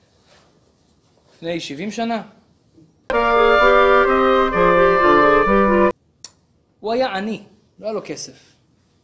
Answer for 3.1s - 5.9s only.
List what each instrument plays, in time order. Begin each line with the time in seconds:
3.10 bassoon A#3, clarinet A#4, flute D5, oboe F5
3.35 clarinet G#4
3.58 bassoon B3, clarinet G4
4.04 bassoon C4, flute C5, oboe D#5
4.51 bassoon F3, clarinet G#4, oboe D5
4.76 clarinet G4
4.99 bassoon D3, clarinet F4
5.21 clarinet G#4
5.45 bassoon G3, clarinet G4, flute B4
5.67 clarinet F4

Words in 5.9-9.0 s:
הוא היה עני, לא היה לו כסף.